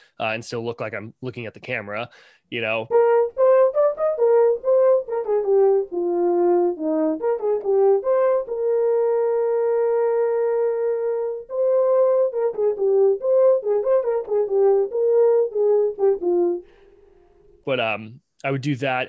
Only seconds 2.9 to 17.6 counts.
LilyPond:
\new Staff \with { instrumentName = "horn" } { \time 4/4 \tempo 4 = 140 ais'4 c''4 d''8 dis''8 ais'4 | c''4 ais'8 gis'8 g'4 f'4~ | f'4 dis'4 ais'8 gis'8 g'4 | c''4 ais'2.~ |
ais'1 | c''2 ais'8 gis'8 g'4 | c''4 gis'8 c''8 ais'8 gis'8 g'4 | ais'4. gis'4 g'8 f'4 | }